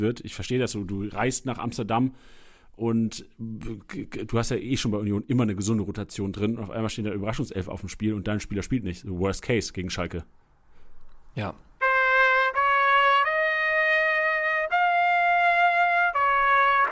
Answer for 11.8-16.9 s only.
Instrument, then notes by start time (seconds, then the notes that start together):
trumpet
11.81 C5
12.54 C#5
13.24 D#5
14.70 F5
16.14 C#5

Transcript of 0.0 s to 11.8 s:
wird. Ich verstehe das so. Du reist nach Amsterdam und du hast ja eh schon bei Union immer eine gesunde Rotation drin und auf einmal steht der Überraschungself auf dem Spiel und dein Spieler spielt nicht. Worst case gegen Schalke. Ja.